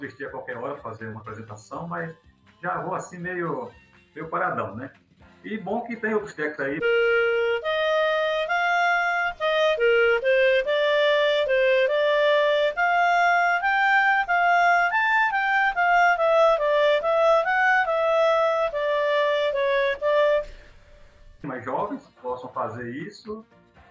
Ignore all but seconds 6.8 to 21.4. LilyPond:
\new Staff \with { instrumentName = "clarinet" } { \time 4/4 \tempo 4 = 141 ais'2 dis''2 | f''2 dis''4 ais'4 | c''4 d''2 c''4 | d''2 f''2 |
g''4. f''4. a''4 | g''4 f''4 e''4 d''4 | e''4 fis''4 e''2 | d''2 cis''4 d''4 | }